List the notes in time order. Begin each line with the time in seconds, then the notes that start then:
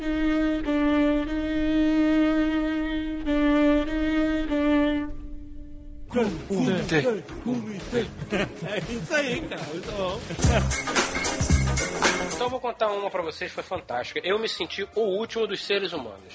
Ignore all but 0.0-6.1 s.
0.00 D#4
0.65 D4
1.26 D#4
3.25 D4
3.86 D#4
4.48 D4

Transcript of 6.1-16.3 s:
Comitê. Comitê. É isso aí, cara. Muito bom. Então eu vou contar uma pra vocês, foi fantástica. Eu me senti o último dos seres humanos.